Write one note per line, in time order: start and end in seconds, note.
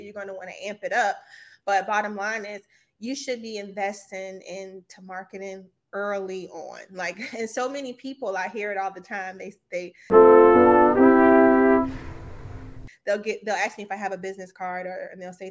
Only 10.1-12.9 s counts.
10.10 10.53 A3
10.10 10.53 C4
10.10 10.95 F4
10.10 10.95 A4
10.53 10.97 B3
10.53 10.97 D4
10.95 11.85 C4
10.95 11.83 E4
10.95 11.88 E4
10.95 11.83 G4